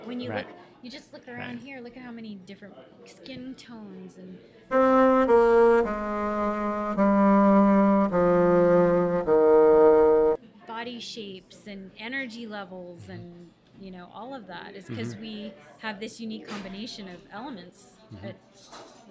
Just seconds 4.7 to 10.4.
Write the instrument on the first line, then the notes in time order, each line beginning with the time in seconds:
bassoon
4.71 C4
5.27 A#3
5.84 G#3
6.96 G3
8.11 F3
9.25 D#3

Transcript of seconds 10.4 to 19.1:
body shapes and energy levels and you know all of that is because mm-hmm. we have this unique combination of elements mm-hmm.